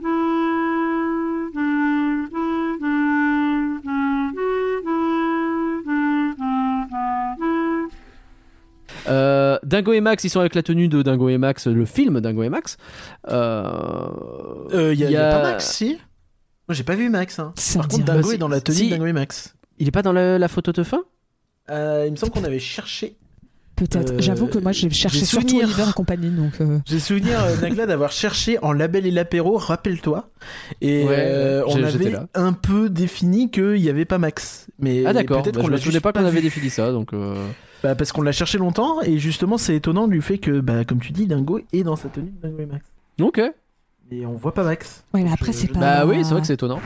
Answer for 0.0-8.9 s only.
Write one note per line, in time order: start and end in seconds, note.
0.00 1.52 E4
1.52 2.28 D4
2.30 2.78 E4
2.78 3.80 D4
3.83 4.33 C#4
4.33 4.82 F#4
4.82 5.83 E4
5.83 6.34 D4
6.36 6.87 C4
6.88 7.37 B3
7.37 7.88 E4